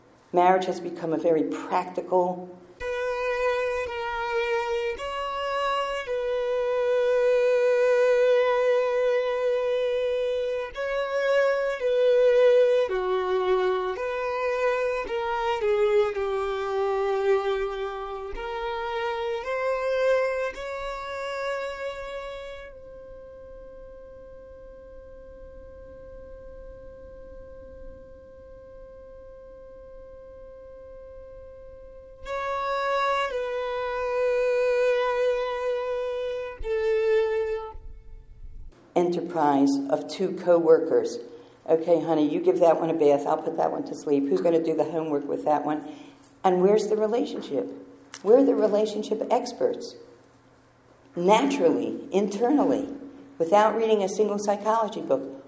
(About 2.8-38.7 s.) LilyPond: \new Staff \with { instrumentName = "violin" } { \time 4/4 \tempo 4 = 55 b'4 ais'4 cis''4 b'4~ | b'2.~ b'16 cis''8.~ | cis''16 b'4 fis'4 b'4 ais'8 gis'16~ | gis'16 g'2 ais'4 c''8.~ |
c''16 cis''2 c''4.~ c''16~ | c''1~ | c''2. cis''4 | b'2. a'4 | }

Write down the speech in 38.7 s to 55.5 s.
enterprise of two co workers. Okay, honey, you give that one a bath, I'll put that one to sleep. Who's going to do the homework with that one? And where's the relationship? We're the relationship experts. Naturally, internally, without reading a single psychology book.